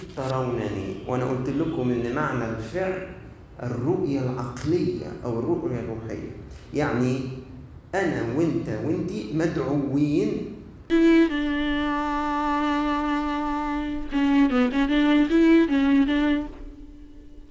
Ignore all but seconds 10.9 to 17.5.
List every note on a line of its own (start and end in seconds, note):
10.90 11.29 E4
11.29 14.09 D4
14.12 14.50 C#4
14.50 14.70 B3
14.72 14.88 C#4
14.88 15.28 D4
15.29 15.68 E4
15.68 16.06 C#4
16.06 16.46 D4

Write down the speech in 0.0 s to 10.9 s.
ترونني. وأنا قلت لكم إن معنى الفعل الرؤية العقلية أو الرؤية الروحية. يعني أنا وأنت وأنتي مدعوين